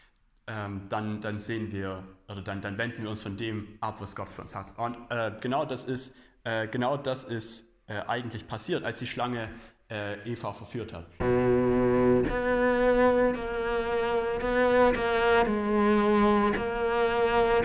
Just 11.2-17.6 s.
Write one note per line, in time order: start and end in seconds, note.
11.20 12.24 B2
12.30 13.34 B3
13.34 14.40 A#3
14.40 14.94 B3
14.95 15.46 A#3
15.46 16.53 G#3
16.56 17.63 A#3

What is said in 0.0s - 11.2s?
ähm, dann, dann sehen wir, oder dann, dann wenden wir uns von dem ab, was Gott für uns hat. Und äh, genau das ist, äh, genau das ist äh, eigentlich passiert, als die Schlange äh, Eva verführt hat.